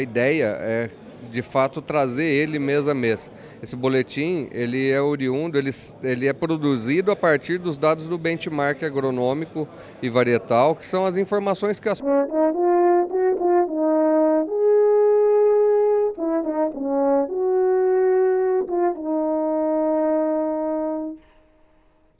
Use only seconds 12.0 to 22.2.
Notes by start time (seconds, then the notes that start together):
12.00 C#4
12.29 D#4
12.53 F4
13.09 F#4
13.39 F4
13.67 D#4
14.47 G#4
16.17 E4
16.43 D#4
16.74 C#4
17.28 F#4
18.67 F4
18.95 D#4